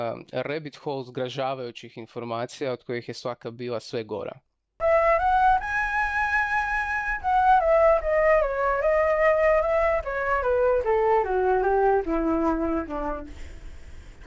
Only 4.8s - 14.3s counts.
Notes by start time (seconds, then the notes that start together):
4.80 E5
5.18 F#5
5.59 G#5
7.21 F#5
7.59 E5
8.01 D#5
8.41 C#5
8.81 D#5
9.61 E5
10.04 C#5
10.42 B4
10.84 A4
11.23 F#4
11.62 G4
12.05 E4
12.86 D4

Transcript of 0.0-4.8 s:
rabbit hole zgražavajućih informacija od kojih je svaka bila sve gora.